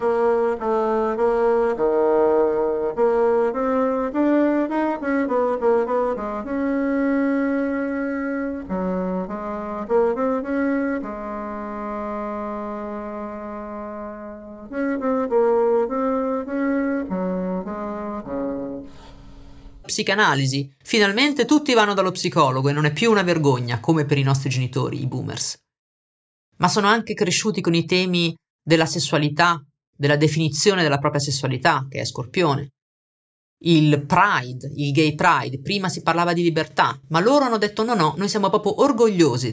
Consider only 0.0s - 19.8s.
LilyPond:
\new Staff \with { instrumentName = "bassoon" } { \time 4/4 \tempo 4 = 102 ais4 a4 ais4 dis4~ | dis4 ais4 c'4 d'4 | dis'8 cis'8 b8 ais8 b8 gis8 cis'4~ | cis'2~ cis'8. fis4 gis16~ |
gis8. ais8 c'8 cis'4 gis4~ gis16~ | gis1~ | gis4 cis'8 c'8 ais4 c'4 | cis'4 fis4 gis4 cis4 | }